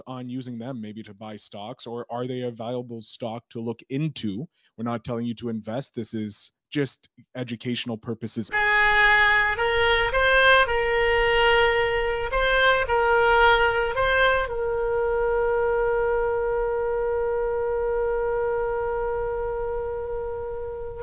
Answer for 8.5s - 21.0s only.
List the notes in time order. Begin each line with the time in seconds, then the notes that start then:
8.52 G#4
9.57 A#4
10.12 C5
10.66 A#4
12.31 C5
12.88 A#4
13.95 C5
14.48 A#4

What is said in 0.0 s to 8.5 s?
on using them, maybe to buy stocks, or are they a valuable stock to look into? We're not telling you to invest. This is just educational purposes